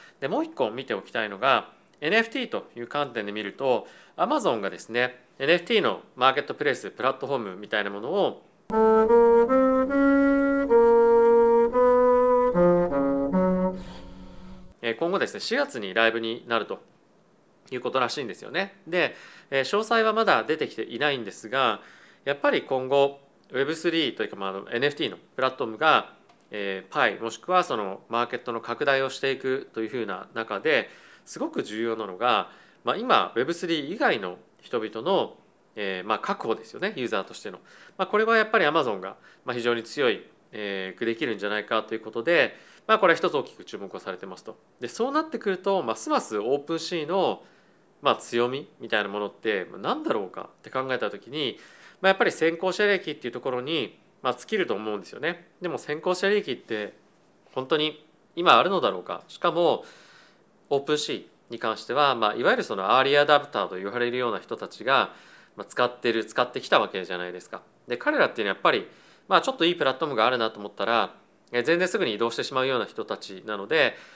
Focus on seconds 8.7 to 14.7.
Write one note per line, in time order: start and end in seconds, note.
8.70 9.06 A3
9.06 9.46 A#3
9.46 9.87 C4
9.87 10.68 C#4
10.68 11.69 A#3
11.71 12.52 B3
12.53 12.89 F3
12.89 13.29 C#3
13.31 13.72 F#3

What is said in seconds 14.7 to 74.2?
今後ですね4月にライブになると いうことらしいんですよね。で詳細はまだ出てきていないんですがやっぱり今後 Web3 というかまあ NFT のプラットフォームが えー、パイもしくはそのマーケットの拡大をしていくというふうな中ですごく重要なのが、まあ、今 Web3 以外の人々の、えー、まあ確保ですよねユーザーとしての、まあ、これはやっぱり Amazon が 非常に強い、えー、できるんじゃないかということで、まあ、これは一つ大きく注目をされてますと。でそうなってくるとますますオープンシーのまあ強みみたいなものって何だろうかって考えた時に、まあ、やっぱり先行者利益っていうところにまあ、尽きると思うんですよね。でも先行者利益って本当に今あるのだろうか。しかも OpenSea。に関しては、まあ、いわゆるそのアーリーアダプターと言われるような人たちが使ってる使ってきたわけじゃないですか。で彼らっていうのはやっぱり、まあ、ちょっといいプラットフォームがあるなと思ったら全然すぐに移動してしまうような人たちなので、